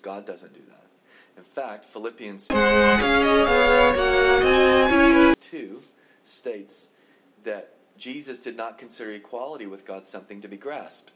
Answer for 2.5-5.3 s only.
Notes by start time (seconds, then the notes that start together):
2.50 G#3 G#4 C5 F#5
2.99 C#4 C#5 F5
3.22 D#5
3.45 B3 F5
3.94 A#3 F#4 F#5
4.40 C4 D#5 G#5
4.89 C#4 E4 C#5
5.13 B4